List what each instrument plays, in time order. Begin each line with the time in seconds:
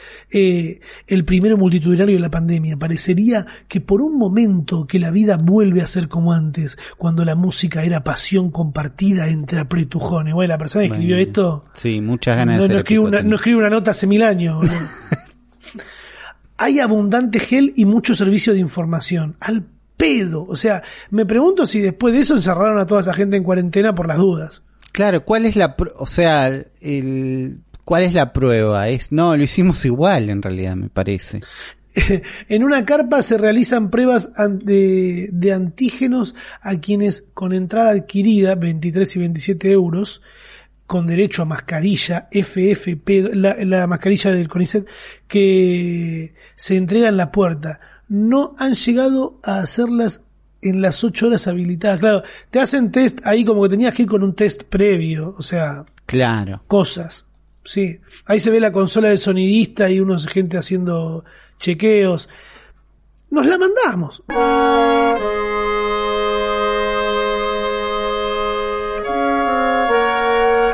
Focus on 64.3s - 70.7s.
64.30 bassoon A#3, oboe C#5, flute F#5
64.36 clarinet C#4
64.76 flute F5
65.14 bassoon G#3, clarinet G#4, oboe C5, flute D#5
69.03 bassoon C#4, oboe C#5, flute F5
69.45 bassoon C4
69.87 bassoon A#3, clarinet A#4, flute F#5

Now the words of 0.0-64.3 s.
Eh, el primero multitudinario de la pandemia. Parecería que por un momento que la vida vuelve a ser como antes, cuando la música era pasión compartida entre apretujones. Bueno, la persona que escribió Bueno, esto Sí, muchas ganas no, de no escribe una, no escribe una nota hace mil años. Hay abundante gel y mucho servicio de información. Al pedo. O sea, me pregunto si después de eso encerraron a toda esa gente en cuarentena por las dudas. Claro, ¿cuál es la, o sea, el, cuál es la prueba? Es, no, lo hicimos igual en realidad, me parece. en una carpa se realizan pruebas de antígenos a quienes con entrada adquirida, 23 y 27 euros, con derecho a mascarilla, FFP, la, la mascarilla del CONICET, que se entrega en la puerta. No han llegado a hacerlas en las 8 horas habilitadas. Claro, te hacen test ahí como que tenías que ir con un test previo, o sea, Claro. cosas. Sí, ahí se ve la consola del sonidista y unos gente haciendo chequeos. Nos la mandamos.